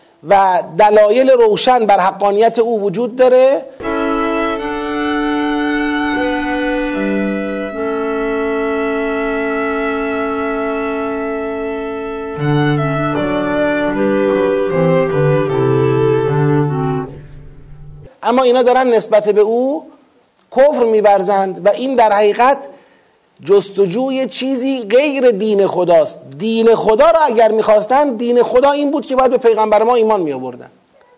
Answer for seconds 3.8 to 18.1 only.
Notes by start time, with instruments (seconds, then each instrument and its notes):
3.80 double bass C#4, clarinet E4 A4, violin E5
4.58 clarinet D4, double bass D4, violin F#5
6.16 double bass B3, clarinet B4
6.93 double bass G3, violin E5
7.70 double bass A3, clarinet C#4 A4
12.36 double bass D3, clarinet D4, violin F#5
12.77 clarinet C#4, violin E5
12.95 clarinet D4
13.15 double bass F#3, violin D5
13.90 double bass G3, clarinet G4, violin B4
14.31 double bass F#3
14.69 double bass E3, clarinet C4, violin C5
15.10 double bass D3, clarinet D4, violin B4
15.49 double bass C3, clarinet E4, violin A4
16.26 double bass D3, clarinet D4
16.66 clarinet C4 F#4